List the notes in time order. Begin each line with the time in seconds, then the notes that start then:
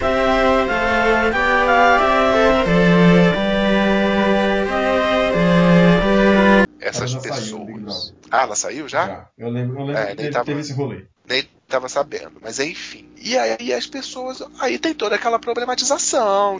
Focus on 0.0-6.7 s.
0.00 C4 G4 C5 E5
0.67 A3 A4 F5
1.31 B3 G4 D5 G5
1.66 F5
1.99 C4 E5
2.32 A4 C5
2.53 A#4
2.65 F3 A4 D5
3.33 G3 G4 B4
4.65 C4 C5 D#5
5.32 F3 G#4 D5
6.01 G3 G4 B4
6.35 F4